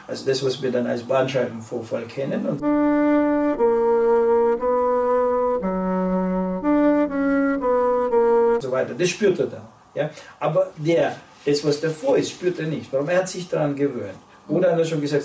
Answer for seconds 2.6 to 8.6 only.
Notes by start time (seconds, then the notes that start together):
2.60 D4
3.57 A#3
4.59 B3
5.61 F#3
6.61 D4
7.08 C#4
7.60 B3
8.10 A#3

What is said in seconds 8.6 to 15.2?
so weiter, das spürt er dann. Ja? Aber der, das, was davor ist, spürt er nicht. Warum? Er hat sich daran gewöhnt. Oder er schon gesagt,